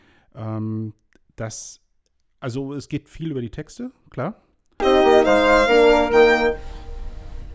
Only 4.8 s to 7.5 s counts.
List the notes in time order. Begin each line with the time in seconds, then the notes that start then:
4.80 C4 D#4 G4 D#5
5.03 A#3
5.24 G#3 C5 F5
5.67 A#3 D4 A#4
6.11 D#3 A#3 G5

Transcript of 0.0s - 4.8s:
Ähm, das, also es geht viel über die Texte, klar.